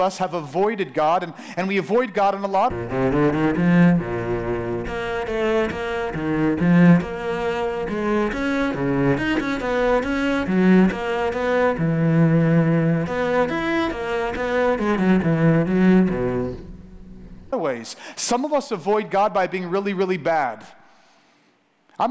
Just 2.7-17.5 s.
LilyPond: \new Staff \with { instrumentName = "cello" } { \time 4/4 \tempo 4 = 139 ais,8 c8 d8 dis8 f4 ais,4~ | ais,4 ais4 a4 ais4 | dis4 f4 ais2 | gis4 cis'4 cis4 dis'8 cis'8 |
b4 cis'4 fis4 ais4 | b4 e2. | b4 e'4 ais4 b4 | gis8 fis8 e4 fis4 b,4 | }